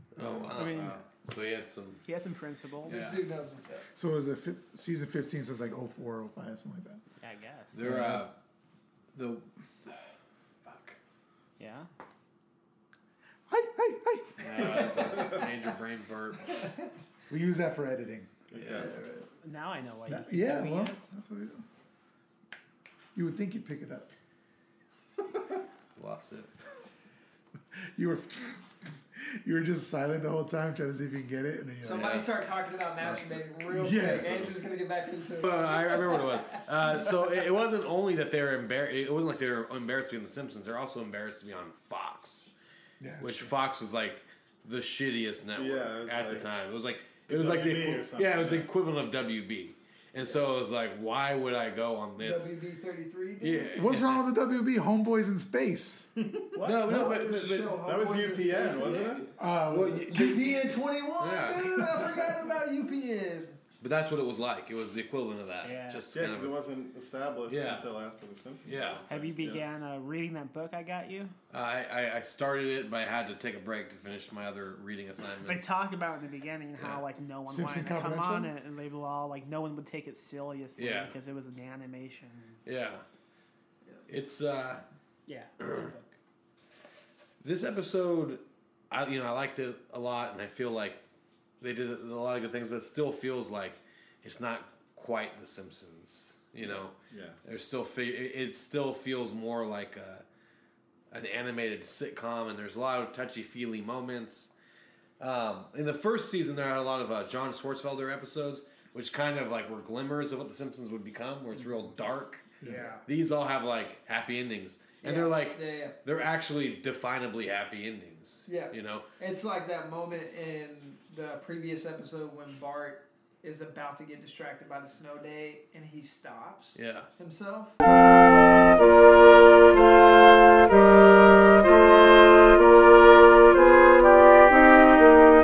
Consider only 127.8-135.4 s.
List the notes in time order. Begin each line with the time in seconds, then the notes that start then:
127.80 F3 C4 A4 F5
128.32 D#5
128.78 A#3 F4 A#4 D5
129.73 A3 C5 F5
130.68 G3 G4 A#4 D#5
131.63 A3 F4 C5
132.57 A#3 A#4 D5
133.54 B3 G#4 C5
134.02 G4 D5
134.49 C4 D#4 D#5
134.98 A#3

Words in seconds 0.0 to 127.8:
Oh wow. I mean, Wow. So he had some. he had some principle. This Yeah. dude knows what's up. So it was a fi- season fifteen, so it's like 04, 05, something like that. I guess. They're uh, the. Fuck. Yeah. Hi, hi, hi. Yeah, that's a major brain burp. We use that for editing. Yeah. Now I know why you That- keep yeah, doing well, it. that's what we do. You would think you'd pick it up. Lost it. You were, you were just silent the whole time, trying to see if you can get it, and then you're like, Somebody Yeah. start talking about masturbating real Yeah. quick. Andrew's gonna get back into But it. I remember what it was. Uh, so it, it wasn't only that they're embarrassed. It wasn't like they were embarrassed to be on The Simpsons. They're also embarrassed to be on Fox, yeah, which true. Fox was like the shittiest network Yeah, it was at the time. It was like it was like the WB or equi- something, yeah, it was the equivalent of WB. And so it was like, why would I go on this? WB thirty three. Yeah. What's wrong with the WB? Homeboys in space. Uh, No, no, but, but, but That was UPN, wasn't it? Uh, was y- it- UPN twenty one, Yeah. dude. I forgot about UPN. But that's what it was like. It was the equivalent of that. Yeah. Just Yeah, because it wasn't established Yeah. until after The Simpsons. Yeah. Have you Yeah. began uh, reading that book I got you? I, I I started it, but I had to take a break to finish my other reading assignment. They assignments. talked about in the beginning how Yeah. like no one Simpson wanted to come on it, and they were all like no one would take it seriously Yeah. because it was an animation. Yeah. It's uh Yeah. this episode I you know I liked it a lot and I feel like they did a lot of good things but it still feels like it's not quite the Simpsons you know Yeah. there's still fe- it it still feels more like a, an animated sitcom and there's a lot of touchy feely moments um, in the first season there are a lot of uh, John Swartzwelder episodes which kind of like were glimmers of what The Simpsons would become, where it's real dark. Yeah. These all have like happy endings, and they're like yeah, yeah. they're actually definably happy endings. Yeah. you know. It's like that moment in the previous episode when Bart is about to get distracted by the snow day and he stops Yeah, himself